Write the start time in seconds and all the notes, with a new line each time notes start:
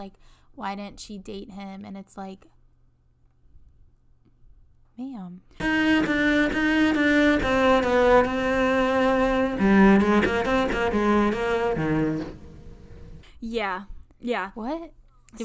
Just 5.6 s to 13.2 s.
5.60 D#4
6.06 D4
6.53 D#4
6.95 D4
7.42 C4
7.83 B3
8.25 C4
9.59 G3
10.00 G#3
10.25 A#3
10.45 C4
10.72 A#3
10.91 G#3
11.32 A#3
11.76 D#3